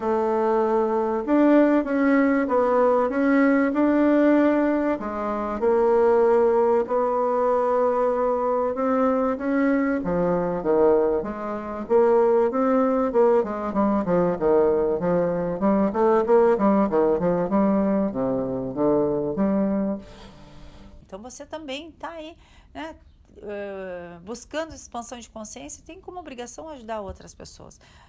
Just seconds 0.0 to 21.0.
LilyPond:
\new Staff \with { instrumentName = "bassoon" } { \time 4/4 \tempo 4 = 96 a2 d'4 cis'4 | b4 cis'4 d'2 | gis4 ais2 b4~ | b2 c'4 cis'4 |
f4 dis4 gis4 ais4 | c'4 ais8 gis8 g8 f8 dis4 | f4 g8 a8 ais8 g8 dis8 f8 | g4 c4 d4 g4 | }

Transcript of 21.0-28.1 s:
Então, você também está aí, né? Uh, buscando expansão de consciência, tem como obrigação ajudar outras pessoas.